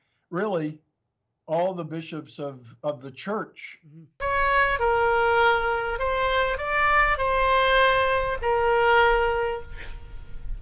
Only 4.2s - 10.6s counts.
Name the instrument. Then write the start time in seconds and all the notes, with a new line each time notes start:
oboe
4.20 C#5
4.79 A#4
5.99 C5
6.57 D5
7.17 C5
8.41 A#4